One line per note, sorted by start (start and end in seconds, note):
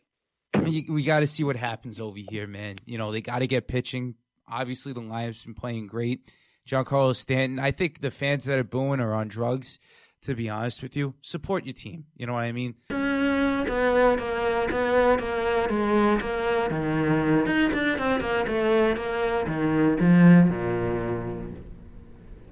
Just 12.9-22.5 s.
12.90 13.66 C#4
13.67 14.18 B3
14.18 14.69 A#3
14.70 15.18 B3
15.18 15.69 A#3
15.69 16.19 G#3
16.20 16.70 A#3
16.70 17.45 D#3
17.46 17.71 D#4
17.73 17.98 D4
17.98 18.20 C4
18.20 18.45 A#3
18.47 18.95 A3
18.95 19.46 A#3
19.47 19.97 D#3
19.99 20.50 F3
20.50 21.51 A#2